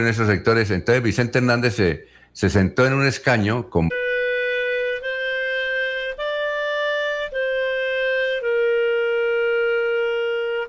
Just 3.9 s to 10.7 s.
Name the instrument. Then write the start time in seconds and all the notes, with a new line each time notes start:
clarinet
3.90 B4
5.01 C5
6.17 D5
7.31 C5
8.41 A#4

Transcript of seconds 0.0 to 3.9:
en esos sectores, entonces Vicente Hernández se, se sentó en un escaño con